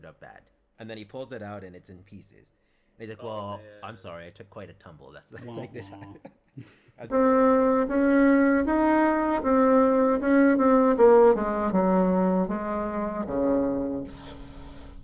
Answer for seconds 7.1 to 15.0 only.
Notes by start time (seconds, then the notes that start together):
7.10 C4
7.87 C#4
8.65 D#4
9.43 C4
10.20 C#4
10.57 C4
10.97 A#3
11.34 G#3
11.72 F#3
12.47 G#3
13.26 C#3